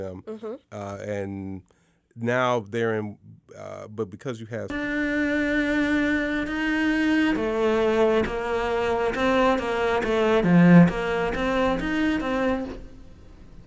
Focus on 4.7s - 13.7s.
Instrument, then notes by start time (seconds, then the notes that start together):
cello
4.70 D4
6.47 D#4
7.36 A3
8.25 A#3
9.14 C4
9.58 A#3
10.03 A3
10.44 F3
10.89 A#3
11.35 C4
11.79 D#4
12.20 C4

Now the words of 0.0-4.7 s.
them, uh, and now they're in. Uh, but because you have